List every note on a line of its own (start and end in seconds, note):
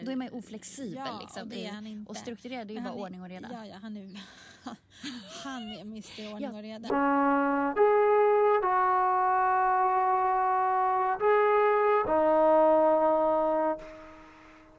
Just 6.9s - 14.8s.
6.90 7.76 C#4
7.76 8.61 G#4
8.62 11.19 F#4
11.19 12.05 G#4
12.07 13.78 D#4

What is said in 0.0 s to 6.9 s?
Då är man ju oflexibel. Ja, liksom, och det är han inte. Och strukturerad är ju bara är- ordning och reda. Ja, ja, han är, han är Mr Ordning och reda.